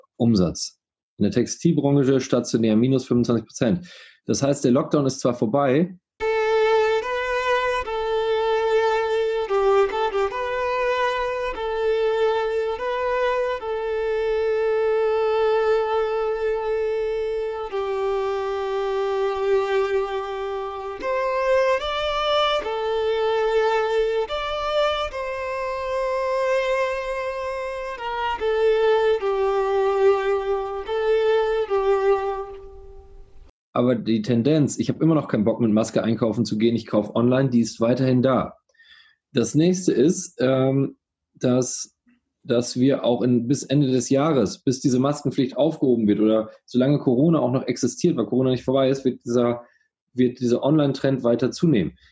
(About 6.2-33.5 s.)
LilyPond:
\new Staff \with { instrumentName = "violin" } { \time 4/4 \tempo 4 = 73 a'4 b'4 a'2 | g'8 a'16 g'16 b'4. a'4. | b'4 a'2.~ | a'2 g'2~ |
g'2 c''4 d''4 | a'2 d''4 c''4~ | c''2~ c''8 ais'8 a'4 | g'2 a'4 g'4 | }